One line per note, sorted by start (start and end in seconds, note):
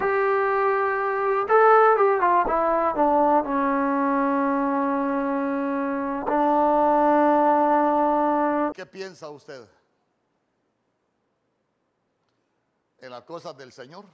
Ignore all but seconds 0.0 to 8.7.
0.00 1.47 G4
1.48 1.96 A4
1.96 2.20 G4
2.21 2.45 F4
2.47 2.95 E4
2.95 3.44 D4
3.44 6.26 C#4
6.28 8.72 D4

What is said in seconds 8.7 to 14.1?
qué piensa usted? En las cosas del Señor?